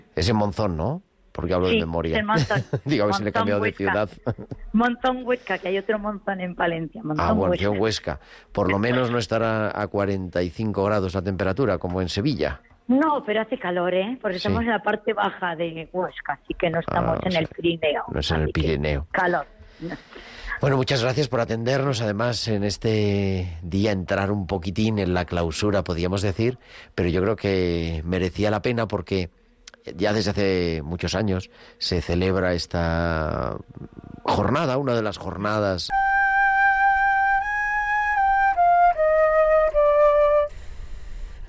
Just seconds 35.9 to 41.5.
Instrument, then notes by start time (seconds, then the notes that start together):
flute
35.90 G5
37.40 G#5
38.16 G5
38.55 F5
38.94 D#5
39.73 D5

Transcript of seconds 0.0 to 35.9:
Es en Monzón, ¿no? Porque hablo Sí, de memoria. Digo, ver si le he cambiado de Huesca. ciudad. Montón Huesca, que hay otro montón en Palencia. Montón Ah, bueno, Huesca. Huesca. Por lo menos no estará a 45 grados la temperatura, como en Sevilla. No, pero hace calor, ¿eh? Porque Sí. estamos en la parte baja de Huesca, así que no estamos Ah, en sí. el Pirineo. No es en el que Pirineo. Calor. Bueno, muchas gracias por atendernos. Además, en este día entrar un poquitín en la clausura, podríamos decir, pero yo creo que merecía la pena porque ya desde hace muchos años se celebra esta jornada, una de las jornadas